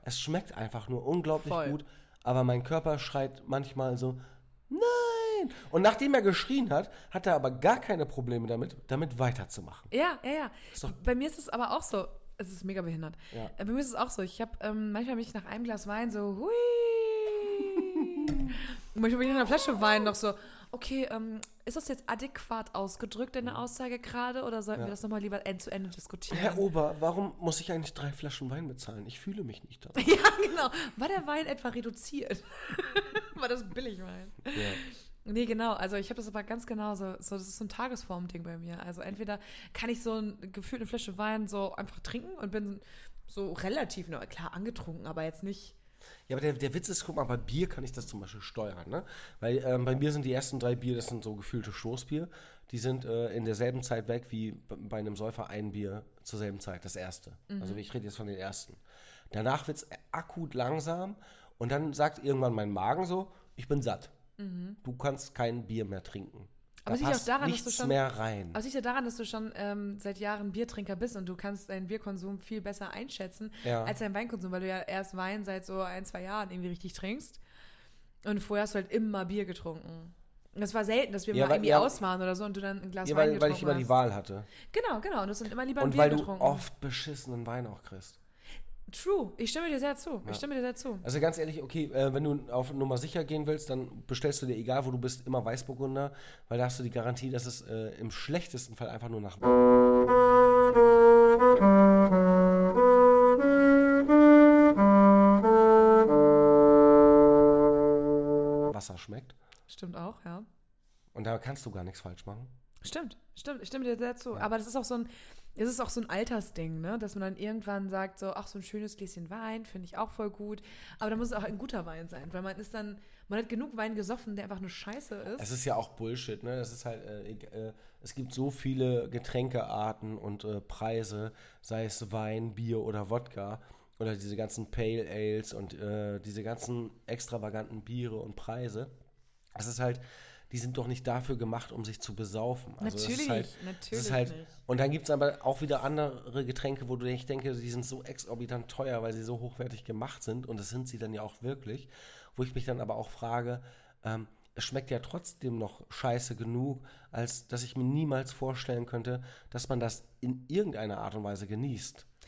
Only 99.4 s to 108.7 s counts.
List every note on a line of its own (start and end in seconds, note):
99.42 100.06 B2
100.06 100.72 B3
100.73 101.38 A#3
101.38 101.54 B3
101.60 102.09 G3
102.09 102.73 F#3
102.73 103.37 B3
103.37 104.04 C#4
104.07 104.74 D4
104.75 105.41 G3
105.41 106.05 A3
106.05 108.72 D3